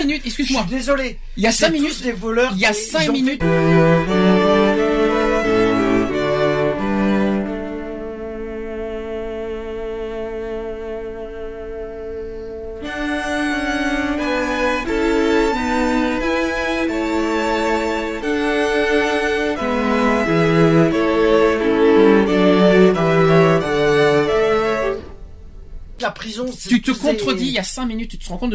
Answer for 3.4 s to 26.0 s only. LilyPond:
<<
  \new Staff \with { instrumentName = "violin" } { \time 4/4 \tempo 4 = 89 b'4 d''4 e''2 | d''4 e''2.~ | e''1~ | e''2 fis''2 |
gis''4 a''2 gis''4 | a''2 fis''2 | e''2 cis''4 a'4 | d''4 e''4 fis''4 e''4 | }
  \new Staff \with { instrumentName = "violin" } { \time 4/4 g'4 a'4. b'8 a'8 g'8 | fis'4 b'4 a'2~ | a'1~ | a'1 |
b'4 a'4 b'2 | cis''2 a'2 | b'4 gis'4 a'4 e'4 | a'4 b'8 cis''8 d''4. cis''8 | }
  \new Staff \with { instrumentName = "viola" } { \time 4/4 e'4 d'2 cis'4 | d'2. cis'4~ | cis'1~ | cis'2 d'2~ |
d'4 e'4 b4 e'4~ | e'2 d'2 | b4 e'2 cis'4 | d'8 fis'8 g'4 a'4.~ a'16 g'16 | }
  \new Staff \with { instrumentName = "cello" } { \time 4/4 e4 fis8 g8 a4 a,4 | d4 g4 a2~ | a1~ | a2 d'4 cis'4 |
b4 cis'4 dis'4 e'4 | a2 d'2 | gis4 e4 a4. g8 | fis4 e4 d4 a4 | }
>>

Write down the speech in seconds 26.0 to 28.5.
de la prison. c'est Tu te des- contredis, il y a 5 minutes, tu te rends compte de